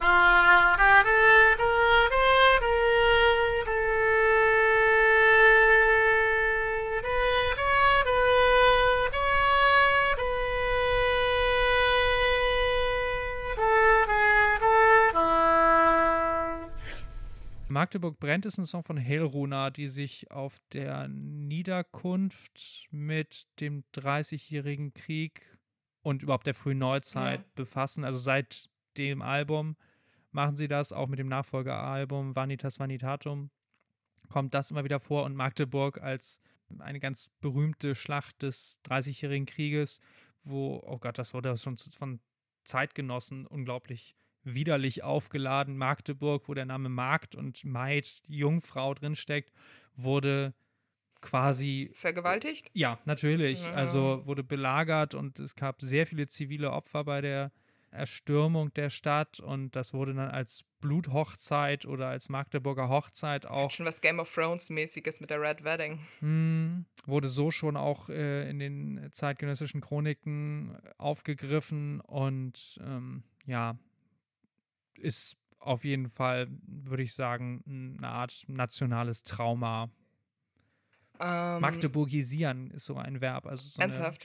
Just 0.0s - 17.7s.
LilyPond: \new Staff \with { instrumentName = "oboe" } { \time 4/4 \tempo 4 = 115 f'4. g'8 a'4 ais'4 | c''4 ais'2 a'4~ | a'1~ | a'4. b'4 cis''4 b'8~ |
b'4. cis''2 b'8~ | b'1~ | b'2 a'4 gis'4 | a'4 e'2. | }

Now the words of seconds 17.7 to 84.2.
Magdeburg brennt ist ein Song von Helruna, die sich auf der Niederkunft mit dem 30-jährigen Krieg und überhaupt der frühen Neuzeit ja. befassen. Also seit dem Album machen sie das, auch mit dem Nachfolgealbum Vanitas Vanitatum kommt das immer wieder vor und Magdeburg als eine ganz berühmte Schlacht des Dreißigjährigen Krieges, wo, oh Gott, das wurde schon von Zeitgenossen unglaublich widerlich aufgeladen. Magdeburg, wo der Name Magd und Maid, Jungfrau drinsteckt, wurde quasi. Vergewaltigt? Ja, natürlich. Ja. Also wurde belagert und es gab sehr viele zivile Opfer bei der Erstürmung der Stadt und das wurde dann als Bluthochzeit oder als Magdeburger Hochzeit auch. Schon was Game of Thrones mäßiges mit der Red Wedding. Mh, hm, wurde so schon auch äh, in den zeitgenössischen Chroniken aufgegriffen und ähm, ja, ist auf jeden Fall, würde ich sagen, eine Art nationales Trauma. Ähm, Magdeburgisieren ist so ein Verb, also so ernsthaft?